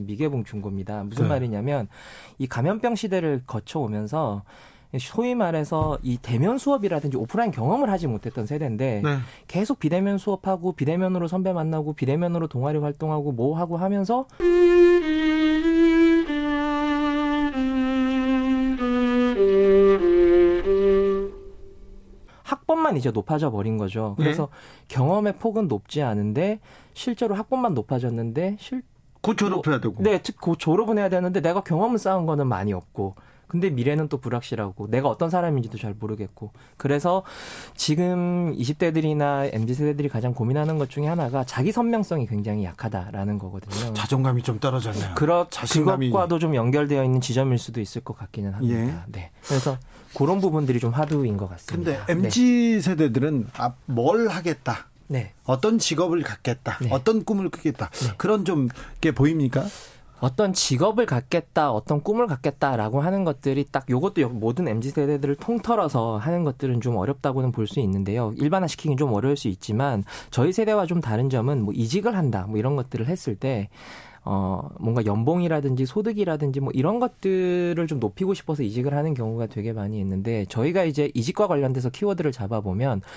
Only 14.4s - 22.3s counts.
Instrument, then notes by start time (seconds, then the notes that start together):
viola
14.40 F4
15.01 D#4
15.62 E4
16.27 D4
17.52 C4
18.78 B3
19.36 G3
19.99 F3
20.64 G3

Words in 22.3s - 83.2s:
학번만 이제 높아져 버린 거죠. 그래서 네. 경험의 폭은 높지 않은데 실제로 학번만 높아졌는데 실 곧 졸업해야 되고. 네, 곧 졸업은 해야 되는데 내가 경험을 쌓은 거는 많이 없고. 근데 미래는 또 불확실하고 내가 어떤 사람인지도 잘 모르겠고 그래서 지금 20대들이나 MZ 세대들이 가장 고민하는 것 중에 하나가 자기 선명성이 굉장히 약하다라는 거거든요. 자존감이 좀 떨어졌네요. 그렇 자신감이. 그것과도 좀 연결되어 있는 지점일 수도 있을 것 같기는 합니다. 예. 네. 그래서 그런 부분들이 좀 화두인 것 같습니다. 근데 MZ 네. 세대들은 아, 뭘 하겠다. 네. 어떤 직업을 갖겠다. 네. 어떤 꿈을 꾸겠다. 네. 그런 좀 게 보입니까? 어떤 직업을 갖겠다, 어떤 꿈을 갖겠다라고 하는 것들이 딱 요것도 모든 MZ 세대들을 통틀어서 하는 것들은 좀 어렵다고는 볼 수 있는데요. 일반화시키긴 좀 어려울 수 있지만 저희 세대와 좀 다른 점은 뭐 이직을 한다, 뭐 이런 것들을 했을 때 어, 뭔가 연봉이라든지 소득이라든지 뭐 이런 것들을 좀 높이고 싶어서 이직을 하는 경우가 되게 많이 있는데 저희가 이제 이직과 관련돼서 키워드를 잡아보면